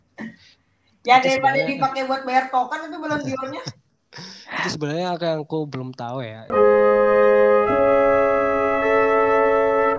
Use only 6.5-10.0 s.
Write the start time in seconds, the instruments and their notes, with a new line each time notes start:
6.50 tuba G#3, trombone G#4, horn C5, trumpet D#5
7.65 tuba C#4, horn C#5, trumpet E5
8.80 trombone A4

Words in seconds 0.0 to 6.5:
Ya daripada sebenarnya- dipakai buat bayar token itu belum diornya. Itu sebenarnya apa yang aku belum tahu ya.